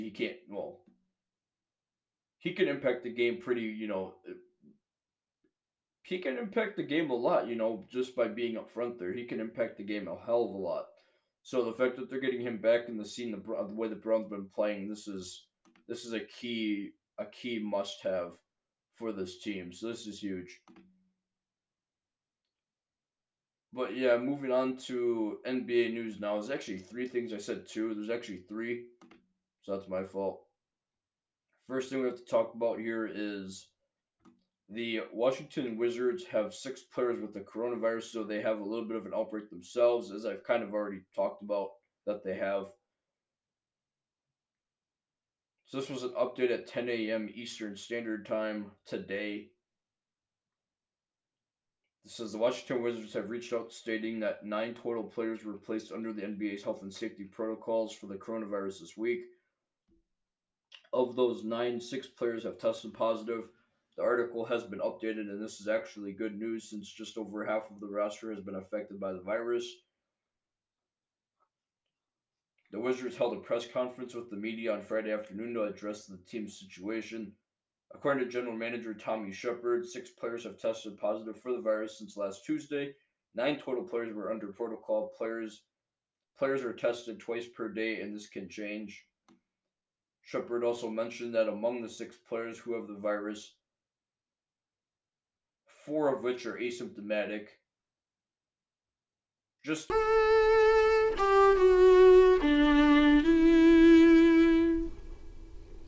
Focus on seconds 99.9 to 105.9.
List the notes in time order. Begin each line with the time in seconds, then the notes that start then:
99.90 A4
101.17 G4
101.56 F#4
102.41 D4
103.23 E4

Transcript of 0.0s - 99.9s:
he can't. Well, he can impact the game pretty. You know, eh, he can impact the game a lot, you know, just by being up front there. He can impact the game a hell of a lot. So the fact that they're getting him back in the scene, the, the way the Browns been playing, this is this is a key a key must have for this team. So this is huge. But yeah, moving on to NBA news now. There's actually three things I said two. There's actually three. So that's my fault. First thing we have to talk about here is the Washington Wizards have six players with the coronavirus, so they have a little bit of an outbreak themselves, as I've kind of already talked about that they have. So this was an update at 10 a.m. Eastern Standard Time today. This says the Washington Wizards have reached out stating that nine total players were placed under the NBA's health and safety protocols for the coronavirus this week. Of those nine, six players have tested positive the article has been updated, and this is actually good news since just over half of the roster has been affected by the virus. The Wizards held a press conference with the media on Friday afternoon to address the team's situation. According to General Manager Tommy Shepard, six players have tested positive for the virus since last Tuesday. Nine total players were under protocol. Players players are tested twice per day, and this can change. Shepard also mentioned that among the six players who have the virus, four of which are asymptomatic. Just